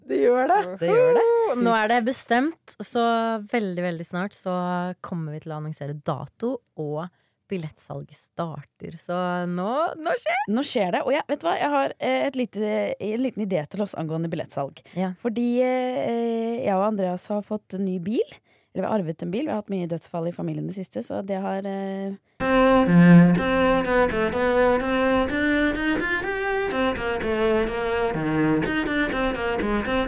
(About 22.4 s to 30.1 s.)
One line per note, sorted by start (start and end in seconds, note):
22.40 22.86 C4
22.86 23.34 F3
23.38 23.85 C4
23.85 24.09 B3
24.11 24.32 A3
24.32 24.80 B3
24.80 25.28 C4
25.30 25.75 D4
25.75 25.99 D#4
25.99 26.23 F4
26.23 26.71 G4
26.71 26.95 C4
26.96 27.20 A#3
27.22 27.67 A3
27.67 28.14 A#3
28.14 28.62 D#3
28.65 28.86 D#4
28.86 29.10 D4
29.12 29.34 C4
29.34 29.58 A#3
29.61 29.85 G#3
29.85 30.08 C4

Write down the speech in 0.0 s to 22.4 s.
Det gjør det. Det gjør det. Nå er det bestemt, så veldig, veldig snart så kommer vi til å annonsere dato, og billettsalg starter. Så nå, nå skjer Nå skjer det. Og jeg, vet du hva, jeg har eh, et lite, en liten idé til oss angående billettsalg. Ja. Fordi eh, jeg og Andreas har fått ny bil. Eller vi har arvet en bil. Vi har hatt mye dødsfall i familien det siste, så det har eh,